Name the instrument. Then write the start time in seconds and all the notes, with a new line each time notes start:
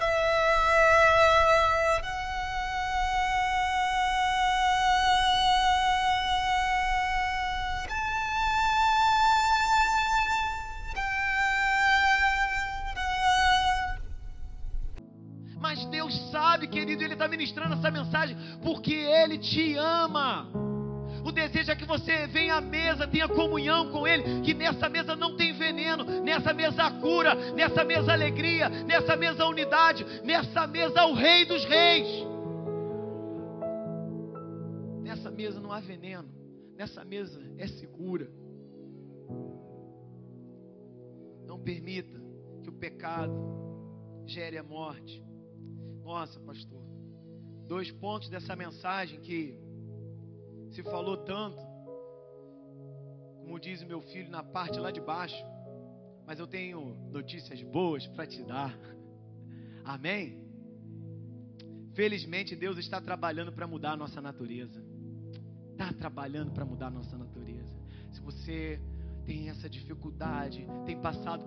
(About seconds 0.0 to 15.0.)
violin
0.00 E5
2.02 F#5
7.89 A5
10.95 G5
12.95 F#5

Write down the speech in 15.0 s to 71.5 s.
Mas Deus sabe, querido, Ele está ministrando essa mensagem porque Ele te ama. O desejo é que você venha à mesa, tenha comunhão com Ele. Que nessa mesa não tem veneno, nessa mesa há cura, nessa mesa alegria, nessa mesa unidade, nessa mesa o Rei dos Reis. Nessa mesa não há veneno, nessa mesa é segura. Não permita que o pecado gere a morte. Nossa, pastor, dois pontos dessa mensagem que se falou tanto, como diz o meu filho na parte lá de baixo, mas eu tenho notícias boas para te dar. Amém? Felizmente Deus está trabalhando para mudar a nossa natureza. Está trabalhando para mudar a nossa natureza. Se você tem essa dificuldade, tem passado